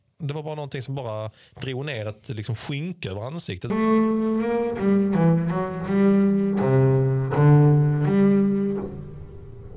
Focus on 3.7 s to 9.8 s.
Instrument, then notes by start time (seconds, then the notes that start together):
double bass
3.70 A3
4.41 A#3
4.78 G3
5.14 E3
5.50 F#3
5.86 G3
6.60 C3
7.34 D3
8.05 G3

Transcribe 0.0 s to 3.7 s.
det var bara någonting som bara drog ner ett liksom, skynke över ansiktet.